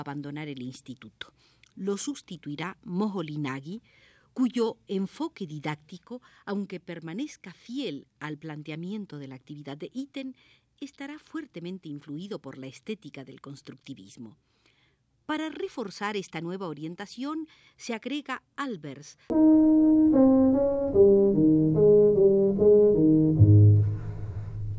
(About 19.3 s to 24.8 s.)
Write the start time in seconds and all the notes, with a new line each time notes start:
19.30 D#4
20.12 C4
20.52 C#4
20.93 G3
21.33 D#3
21.75 G#3
22.14 G3
22.58 G#3
22.94 D#3
23.37 G#2